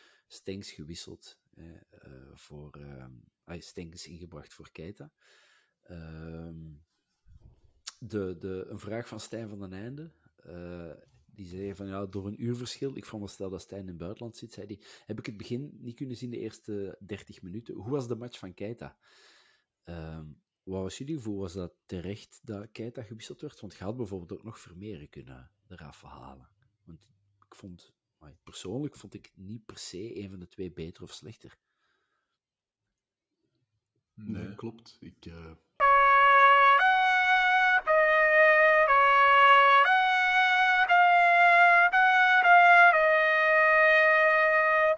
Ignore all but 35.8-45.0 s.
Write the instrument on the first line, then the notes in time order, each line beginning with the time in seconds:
trumpet
35.80 C#5
36.78 F#5
37.86 D#5
38.87 C#5
39.84 F#5
40.88 F5
41.92 F#5
42.43 F5
42.92 D#5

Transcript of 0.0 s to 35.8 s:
Stengs gewisseld eh, voor... Uh, Stengs ingebracht voor Keita. Uh, de, de, een vraag van Stijn van den Einde. Uh, die zei van, ja, door een uurverschil, ik veronderstel dat Stijn in het buitenland zit, zei die, heb ik het begin niet kunnen zien, de eerste 30 minuten. Hoe was de match van Keita? Uh, wat was jullie gevoel? Was dat terecht dat Keita gewisseld werd? Want je had bijvoorbeeld ook nog Vermeeren kunnen eraf halen. Want ik vond, persoonlijk vond ik niet per se een van de twee beter of slechter. Nee, klopt. Ik, uh,